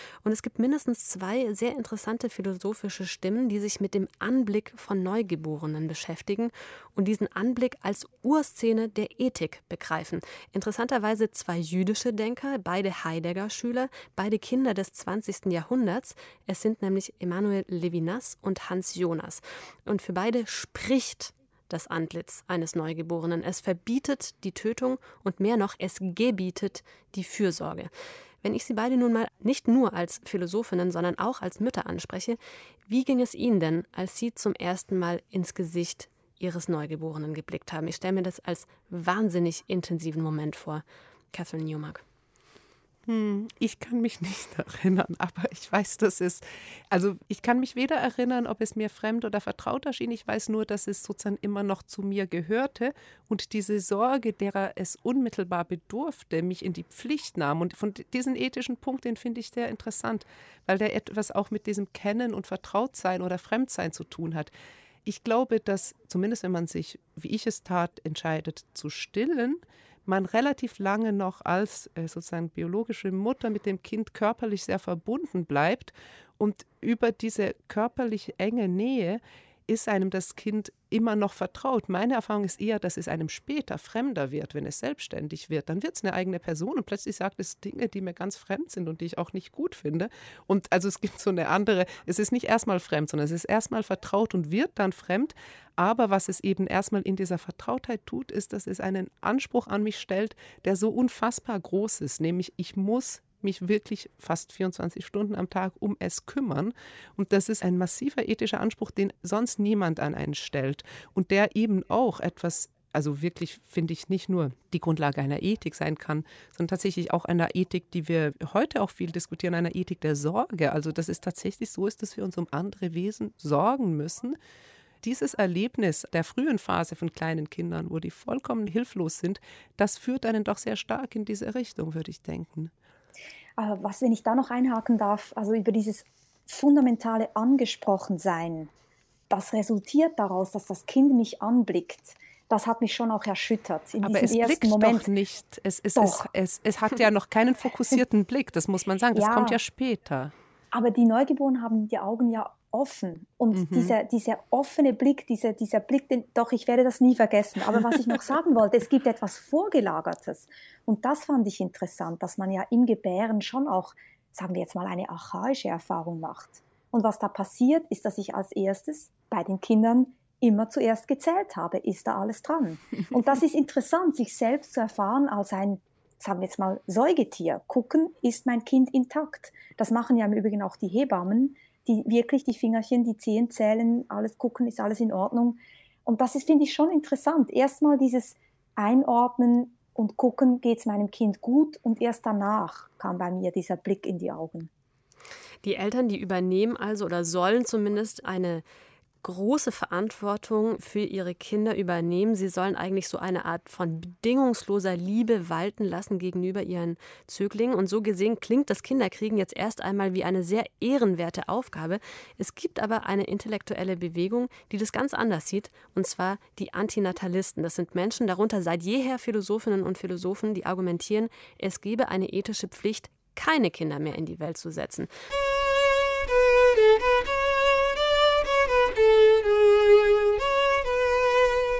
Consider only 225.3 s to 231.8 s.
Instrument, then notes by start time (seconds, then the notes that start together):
violin
225.30 C#5
226.27 B4
226.75 A4
227.00 B4
227.25 C#5
227.95 D5
228.45 C#5
228.67 B4
228.96 A4
229.43 G#4
230.38 C#5
230.84 B4